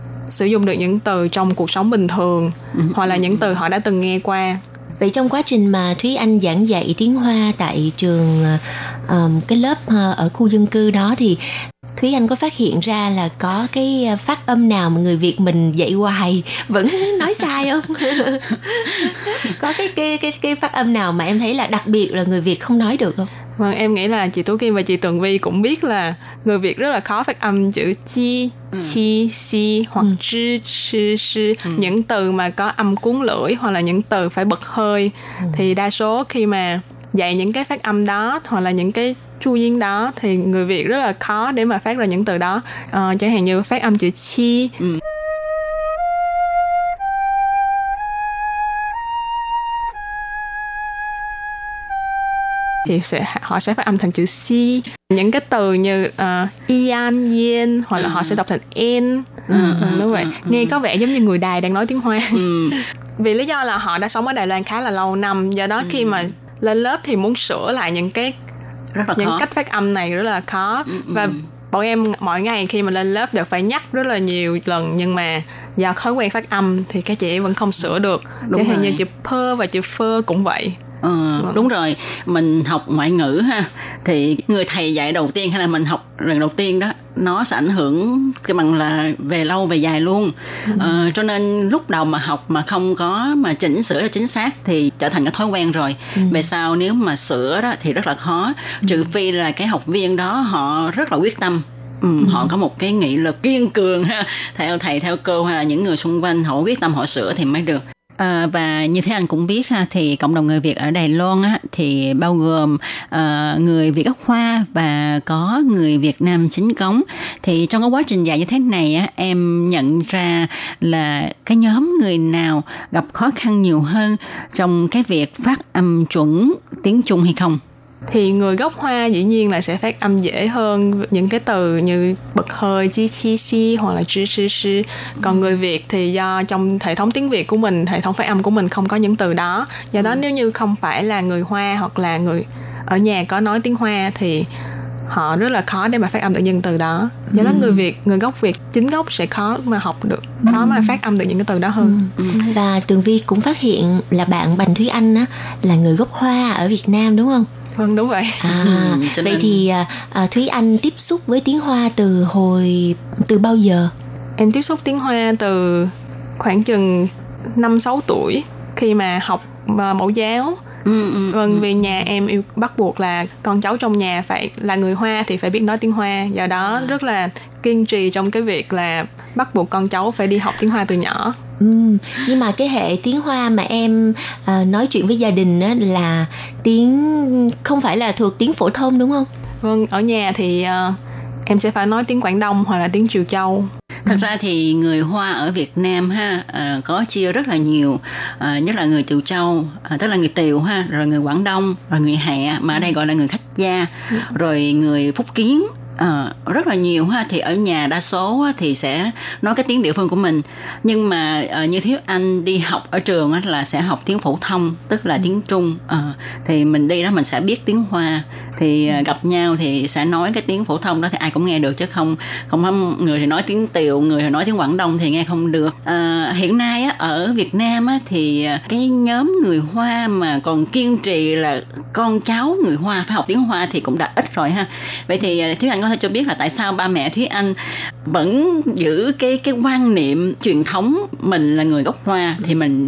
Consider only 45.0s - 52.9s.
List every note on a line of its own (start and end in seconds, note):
45.00 45.96 D#5
45.96 46.94 F5
46.98 47.96 G5
47.96 48.92 G#5
48.92 49.90 A#5
49.93 51.89 G#5
51.89 52.85 G5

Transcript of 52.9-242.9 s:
thì sẽ họ sẽ phát âm thành chữ si những cái từ như uh, ian yen hoặc là ừ. họ sẽ đọc thành en ừ, ừ, đúng vậy ừ, nghe có vẻ giống như người đài đang nói tiếng hoa ừ. vì lý do là họ đã sống ở đài loan khá là lâu năm do đó ừ. khi mà lên lớp thì muốn sửa lại những cái rất là những khó. cách phát âm này rất là khó ừ, và bọn em mỗi ngày khi mà lên lớp đều phải nhắc rất là nhiều lần nhưng mà do thói quen phát âm thì các chị vẫn không sửa được. Chẳng hạn như chữ pơ và chữ phơ cũng vậy Ờ, đúng rồi. Mình học ngoại ngữ ha thì người thầy dạy đầu tiên hay là mình học lần đầu tiên đó nó sẽ ảnh hưởng cái bằng là về lâu về dài luôn. Ờ, cho nên lúc đầu mà học mà không có mà chỉnh sửa cho chính xác thì trở thành cái thói quen rồi. Về sau nếu mà sửa đó thì rất là khó trừ phi là cái học viên đó họ rất là quyết tâm. Ừ, họ có một cái nghị lực kiên cường ha theo thầy theo cô hay là những người xung quanh họ quyết tâm họ sửa thì mới được À, và như thế anh cũng biết ha thì cộng đồng người Việt ở Đài Loan á thì bao gồm uh, người Việt gốc Hoa và có người Việt Nam chính cống thì trong cái quá trình dạy như thế này á em nhận ra là cái nhóm người nào gặp khó khăn nhiều hơn trong cái việc phát âm chuẩn tiếng Trung hay không? Thì người gốc hoa dĩ nhiên là sẽ phát âm dễ hơn những cái từ như bật hơi chi chi si hoặc là chứ chứ chứ còn người việt thì do trong hệ thống tiếng việt của mình hệ thống phát âm của mình không có những từ đó. Do đó nếu như không phải là người hoa hoặc là người ở nhà có nói tiếng hoa thì họ rất là khó để mà phát âm được những từ đó. Do đó người việt người gốc việt chính gốc sẽ khó mà học được khó mà phát âm được những cái từ đó hơn. Và Tường Vi cũng phát hiện là bạn Bành Thúy Anh á là người gốc Hoa ở Việt Nam đúng không? Vâng đúng vậy À, Ừ, vậy nên- thì à, à, Thúy Anh tiếp xúc với tiếng Hoa từ hồi từ bao giờ? Em tiếp xúc tiếng Hoa từ khoảng chừng 5-6 tuổi khi mà học à, mẫu giáo. Ừ, vâng, vì nhà em yêu bắt buộc là con cháu trong nhà phải là người Hoa thì phải biết nói tiếng Hoa. Do đó rất là kiên trì trong cái việc là bắt buộc con cháu phải đi học tiếng Hoa từ nhỏ. Ừm, nhưng mà cái hệ tiếng Hoa mà em à, nói chuyện với gia đình á, là tiếng không phải là thuộc tiếng phổ thông đúng không? Vâng, ở nhà thì à, em sẽ phải nói tiếng Quảng Đông hoặc là tiếng Triều Châu. Thật ra thì người Hoa ở Việt Nam ha à, có chia rất là nhiều à, nhất là người Tiều Châu à, tức là người Tiều ha rồi người Quảng Đông rồi người Hạ mà ở đây gọi là người khách gia rồi người Phúc Kiến À, rất là nhiều ha. Thì ở nhà đa số thì sẽ nói cái tiếng địa phương của mình. Nhưng mà ờ, như thiếu anh đi học ở trường là sẽ học tiếng phổ thông tức là tiếng trung. Ờ, thì mình đi đó mình sẽ biết tiếng hoa thì ờ, gặp nhau thì sẽ nói cái tiếng phổ thông đó thì ai cũng nghe được chứ không không người thì nói tiếng tiều người thì nói tiếng quảng đông thì nghe không được. Ờ, hiện nay á, ở việt nam á, thì ờ, cái nhóm người hoa mà còn kiên trì là con cháu người hoa phải học tiếng hoa thì cũng đã ít rồi ha. Vậy thì ờ, thiếu anh có thể cho biết là tại sao ba mẹ thúy anh vẫn giữ cái cái quan niệm truyền thống mình là người gốc hoa thì mình